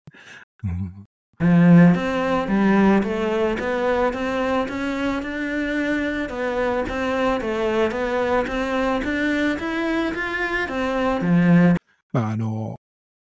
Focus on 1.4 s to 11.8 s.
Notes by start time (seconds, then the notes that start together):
1.40 F3
1.95 C4
2.48 G3
3.03 A3
3.59 B3
4.13 C4
4.68 C#4
5.22 D4
6.29 B3
6.88 C4
7.40 A3
7.91 B3
8.47 C4
9.04 D4
9.59 E4
10.14 F4
10.68 C4
11.21 F3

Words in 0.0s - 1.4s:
うん、